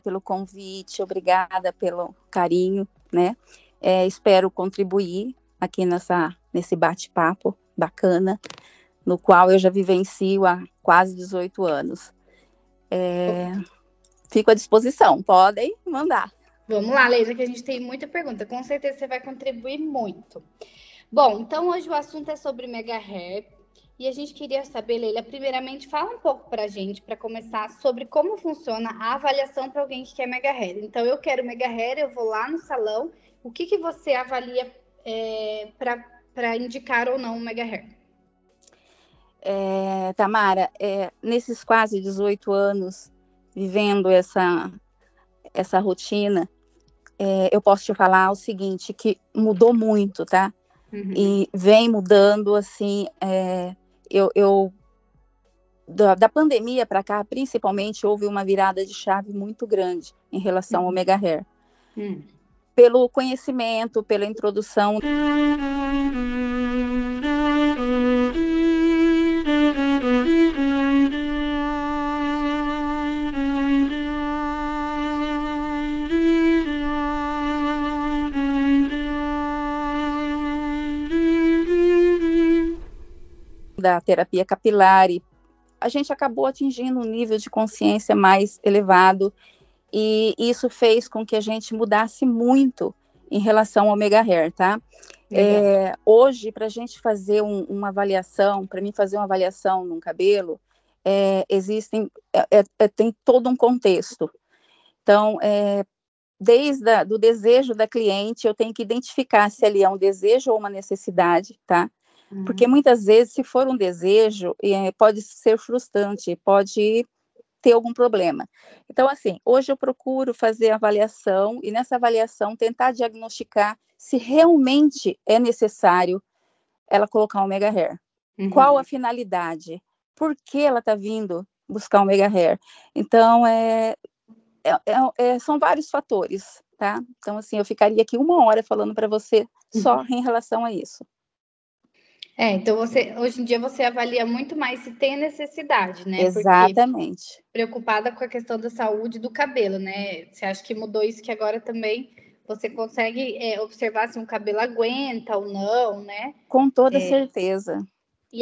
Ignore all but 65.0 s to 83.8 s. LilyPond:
\new Staff \with { instrumentName = "viola" } { \time 4/4 \tempo 4 = 108 d'4 cis'4 b2 | d'4 b4 e'2 | d'8 cis'8 b8 e'8 cis'4 d'4~ | d'2. cis'4 |
d'1 | e'4 d'2. | cis'4 d'2.~ | d'4 e'4 f'4 e'4 | }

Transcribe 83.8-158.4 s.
da terapia capilar, e a gente acabou atingindo um nível de consciência mais elevado, e isso fez com que a gente mudasse muito em relação ao mega hair, tá? É, hoje, para a gente fazer um, uma avaliação, para mim fazer uma avaliação num cabelo, é, existem, é, é, é tem todo um contexto. Então, é, desde o desejo da cliente, eu tenho que identificar se ali é um desejo ou uma necessidade, tá? Uhum. Porque muitas vezes, se for um desejo, pode ser frustrante, pode ter algum problema. Então, assim, hoje eu procuro fazer avaliação e nessa avaliação tentar diagnosticar se realmente é necessário ela colocar um mega hair. Uhum. Qual a finalidade? Por que ela está vindo buscar um mega hair? Então, é, é, é, é, são vários fatores, tá? Então, assim, eu ficaria aqui uma hora falando para você só uhum. em relação a isso. É, então você hoje em dia você avalia muito mais se tem necessidade, né? Exatamente. Porque preocupada com a questão da saúde do cabelo, né? Você acha que mudou isso que agora também você consegue é, observar se um cabelo aguenta ou não, né? Com toda é, certeza. E